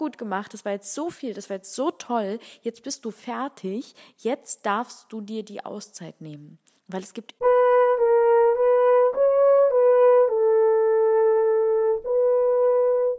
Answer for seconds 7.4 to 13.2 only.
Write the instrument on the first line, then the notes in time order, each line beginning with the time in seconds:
horn
7.41 B4
7.97 A#4
8.55 B4
9.13 C#5
9.71 B4
10.28 A4
12.04 B4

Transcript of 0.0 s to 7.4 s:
gut gemacht, das war jetzt so viel, das war jetzt so toll, jetzt bist du fertig, jetzt darfst du dir die Auszeit nehmen. Weil es gibt